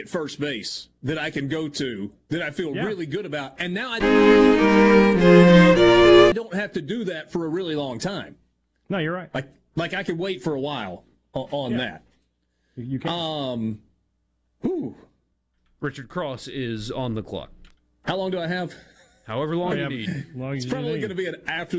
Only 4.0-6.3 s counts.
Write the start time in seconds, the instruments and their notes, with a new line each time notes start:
4.00 cello G#3, viola C4, violin D#4 G#4
4.57 cello G3, viola A#3, violin A#4
5.14 cello F3, viola F4, violin G#4 C5
5.48 viola D#4, violin C5
5.72 cello A#2, viola F4, violin A#4 D5
6.04 violin G#4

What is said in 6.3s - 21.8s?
don't have to do that for a really long time. No, you're right. Like like I could wait for a while on Yeah. that. You- you can. Um, whew. Richard Cross is on the clock. How long do I have? However long you need. as long as It's probably going to be an after